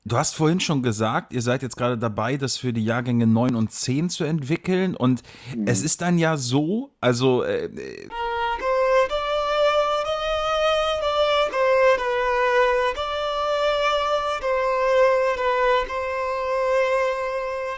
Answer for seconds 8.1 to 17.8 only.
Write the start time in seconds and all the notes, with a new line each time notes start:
8.10 A#4
8.60 C5
9.09 D5
10.04 D#5
11.01 D5
11.51 C5
11.97 B4
12.96 D5
14.41 C5
15.37 B4
15.88 C5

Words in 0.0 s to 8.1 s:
Du hast vorhin schon gesagt, ihr seid jetzt gerade dabei, das für die Jahrgänge 9 und 10 zu entwickeln. Und mhm. es ist dann ja so, also äh,